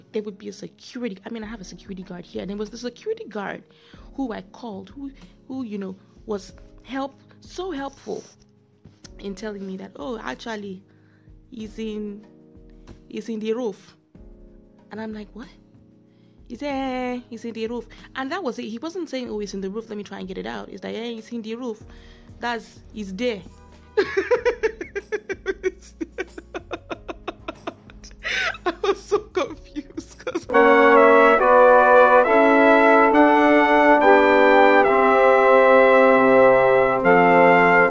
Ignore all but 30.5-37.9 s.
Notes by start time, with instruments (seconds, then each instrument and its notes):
30.50 bassoon A#3, trombone C#4, saxophone C#5, trumpet F#5
30.96 trumpet E5
31.38 bassoon B3, trombone F#4, saxophone B4, trumpet D5
32.24 bassoon C#4, trombone E4, saxophone A4, trumpet E5
33.12 bassoon D4, trombone D4, trumpet F#5
34.00 bassoon B3, saxophone G4, trumpet G5
34.84 bassoon C4, trombone C4, trumpet E5
36.16 bassoon C3
37.03 bassoon F3, saxophone A4, trumpet F5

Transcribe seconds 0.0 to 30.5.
There would be a security. I mean, I have a security guard here, and there was the security guard who I called, who, who you know, was help so helpful in telling me that, oh, actually, he's in, he's in the roof, and I'm like, what? He said, eh, he's in the roof, and that was it. He wasn't saying, oh, he's in the roof. Let me try and get it out. He's like, yeah, he's in the roof. That's he's there. I was so confused because